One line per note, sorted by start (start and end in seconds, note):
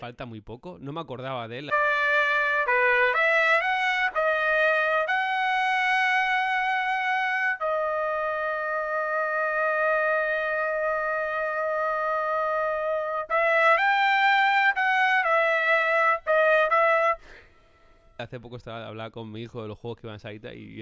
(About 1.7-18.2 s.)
1.70 2.67 D5
2.67 3.14 B4
3.14 3.61 E5
3.61 4.09 F#5
4.14 5.07 D#5
5.07 7.59 F#5
7.59 13.28 D#5
13.29 13.77 E5
13.77 14.74 G5
14.75 15.24 F#5
15.24 16.20 E5
16.26 16.70 D#5
16.70 17.18 E5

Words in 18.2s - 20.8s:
Hace poco estaba hablaba con mi hijo de los juegos que iban a salir y